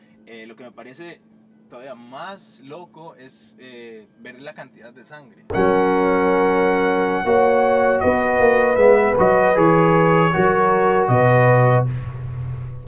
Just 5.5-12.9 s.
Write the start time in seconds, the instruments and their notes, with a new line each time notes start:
5.50 tuba F#3, trombone C#4, horn A#4, trumpet F#5
7.24 tuba A#3, trombone F#4, horn C#5
8.00 tuba B3, horn B4, trumpet D#5
8.38 tuba A#3
8.75 tuba G#3, trombone B3, trumpet E5
9.18 tuba F#3, trombone F#4, trumpet D#5
9.54 tuba E3, trombone G#4, trumpet C#5
10.32 tuba F#3, trombone F#4, horn A#4
11.07 tuba B2, horn B4, trumpet D#5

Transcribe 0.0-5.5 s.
lo que me parece todavía más loco es eh, ver la cantidad de sangre.